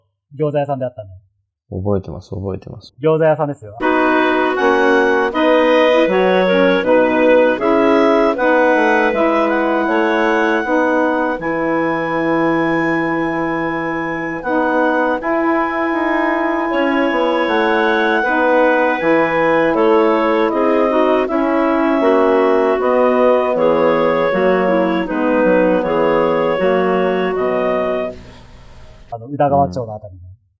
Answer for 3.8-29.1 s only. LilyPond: <<
  \new Staff \with { instrumentName = "clarinet" } { \time 4/4 \tempo 4 = 79 b'4 fis''4 dis''4 cis''4 | b'4 e''4 fis''4 e''8 fis''8~ | fis''2 gis''2~ | gis''2 fis''4 gis''4~ |
gis''2 fis''2 | gis''4 cis''4 dis''4 e''4~ | e''4 dis''4 cis''2 | b'4 cis''2 dis''4 | }
  \new Staff \with { instrumentName = "clarinet" } { \time 4/4 fis'2 b'4. ais'8 | b'4 gis'4 b'2 | cis''4 b'2.~ | b'1~ |
b'4 cis''2 b'4~ | b'4 a'4 gis'8 fis'8 e'4 | fis'2 gis'4 fis'8 e'8 | dis'4 gis'4 fis'2 | }
  \new Staff \with { instrumentName = "saxophone" } { \time 4/4 dis'4 cis'4 dis'8. e'16 fis'8 cis'8 | dis'4 e'4 dis'4 e'4~ | e'4 dis'4 e'2~ | e'2 dis'4 e'4~ |
e'2. dis'4 | e'2~ e'8 dis'8 cis'4~ | cis'4 b2 ais4 | b2 ais4 fis4 | }
  \new Staff \with { instrumentName = "bassoon" } { \time 4/4 b4 ais4 b4 fis4 | b,4 cis'4 b8 a8 gis4 | a4 b4 e2~ | e2 b4 e'4 |
dis'4 cis'8 b8 a4 b4 | e4 a4 c'4 cis'4 | ais4 b4 e4 fis4 | gis8 fis8 e4 fis4 b,4 | }
>>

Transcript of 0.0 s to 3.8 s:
餃子屋さんで会ったの。覚えてます、覚えてます。餃子屋さんですよ。